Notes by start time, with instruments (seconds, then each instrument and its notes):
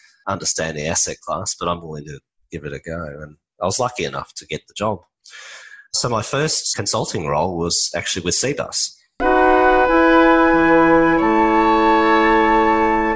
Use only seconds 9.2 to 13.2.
9.20 bassoon D#4, clarinet F#4, oboe B4, flute F#5
9.86 clarinet E4, bassoon E4, flute G#5
10.53 bassoon E3
11.17 bassoon A3, oboe C#5, flute A5